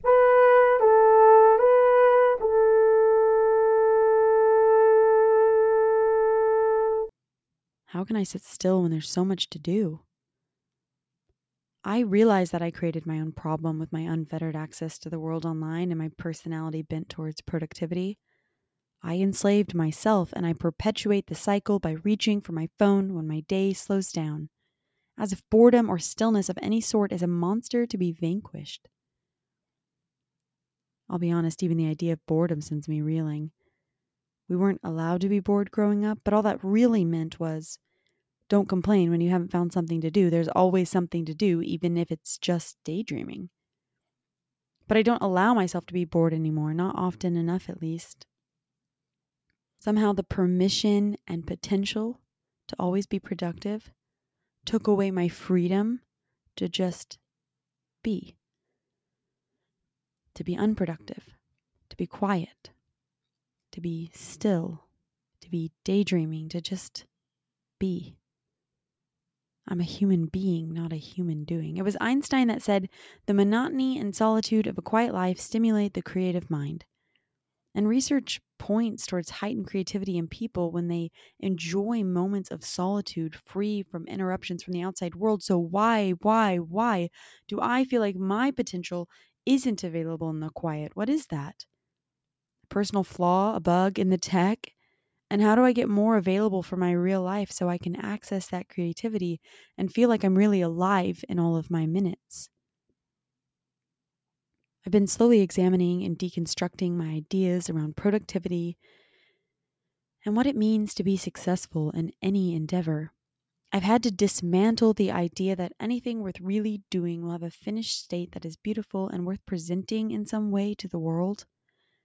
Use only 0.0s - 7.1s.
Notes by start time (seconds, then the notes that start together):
0.04 B4
0.79 A4
1.58 B4
2.40 A4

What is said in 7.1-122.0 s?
How can I sit still when there's so much to do? I realize that I created my own problem with my unfettered access to the world online and my personality bent towards productivity. I enslaved myself and I perpetuate the cycle by reaching for my phone when my day slows down, as if boredom or stillness of any sort is a monster to be vanquished. I'll be honest, even the idea of boredom sends me reeling. We weren't allowed to be bored growing up, but all that really meant was don't complain when you haven't found something to do. There's always something to do, even if it's just daydreaming. But I don't allow myself to be bored anymore, not often enough at least. Somehow the permission and potential to always be productive took away my freedom to just be, to be unproductive, to be quiet, to be still, to be daydreaming, to just be. I'm a human being, not a human doing. It was Einstein that said, The monotony and solitude of a quiet life stimulate the creative mind. And research points towards heightened creativity in people when they enjoy moments of solitude free from interruptions from the outside world. So, why, why, why do I feel like my potential isn't available in the quiet? What is that? A personal flaw, a bug in the tech? And how do I get more available for my real life so I can access that creativity and feel like I'm really alive in all of my minutes? I've been slowly examining and deconstructing my ideas around productivity and what it means to be successful in any endeavor. I've had to dismantle the idea that anything worth really doing will have a finished state that is beautiful and worth presenting in some way to the world.